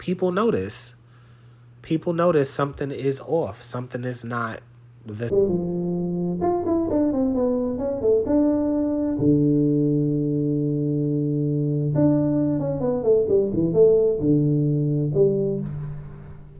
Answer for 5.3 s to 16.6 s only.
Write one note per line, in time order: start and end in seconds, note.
5.30 5.48 G3
5.48 6.39 F3
6.41 6.64 F4
6.65 6.88 E4
6.90 7.12 D4
7.12 7.34 C4
7.34 7.78 B3
7.78 8.01 C#4
8.01 8.24 A3
8.26 9.17 D4
9.18 11.93 D3
11.95 12.59 D4
12.59 12.80 C#4
12.80 13.03 B3
13.03 13.26 A3
13.28 13.51 G3
13.53 13.73 E3
13.73 14.19 A3
14.20 15.11 D3
15.14 15.60 G3